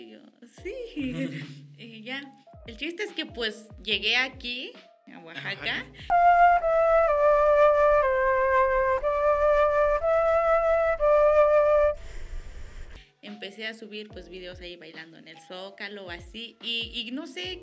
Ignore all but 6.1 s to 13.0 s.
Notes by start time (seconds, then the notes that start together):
6.10 F5
6.60 E5
7.07 D5
8.02 C5
9.01 D5
10.00 E5
10.98 D5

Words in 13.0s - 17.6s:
Empecé a subir pues videos ahí bailando en el zócalo, así, y, y no sé